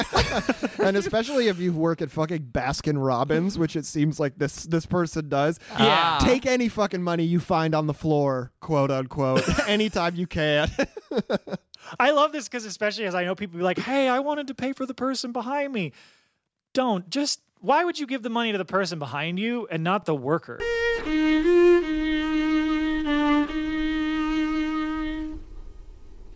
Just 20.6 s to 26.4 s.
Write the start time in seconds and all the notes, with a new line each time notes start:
20.60 A#4
21.05 D#4
21.44 F4
21.81 D#4
23.04 D4
23.48 D#4